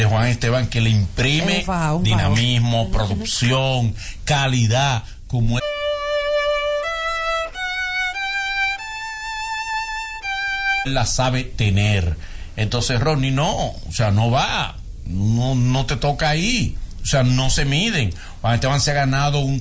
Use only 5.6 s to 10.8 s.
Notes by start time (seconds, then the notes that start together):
5.60 D5
6.83 E5
7.54 F#5
8.14 G5
8.77 A5
10.22 G5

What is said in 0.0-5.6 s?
Juan Esteban, que le imprime un dinamismo, producción, calidad, como